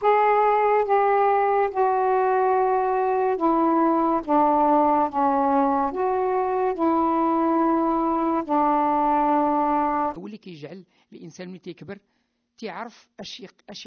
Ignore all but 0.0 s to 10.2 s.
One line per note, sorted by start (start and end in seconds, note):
0.01 0.85 G#4
0.85 1.69 G4
1.71 3.36 F#4
3.36 4.21 E4
4.24 5.09 D4
5.09 5.92 C#4
5.92 6.74 F#4
6.74 8.43 E4
8.44 10.13 D4